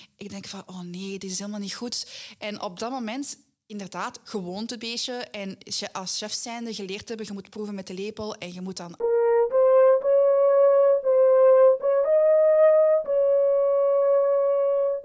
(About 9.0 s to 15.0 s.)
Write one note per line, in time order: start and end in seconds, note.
9.00 9.50 A#4
9.50 10.00 C5
10.01 11.01 C#5
11.03 11.78 C5
11.80 12.04 C#5
12.04 13.04 D#5
13.05 15.04 C#5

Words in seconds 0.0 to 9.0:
ik denk van, oh nee, dit is helemaal niet goed. En op dat moment inderdaad gewoontebeestje. En als chef zijnde geleerd hebben, je moet proeven met de lepel en je moet dan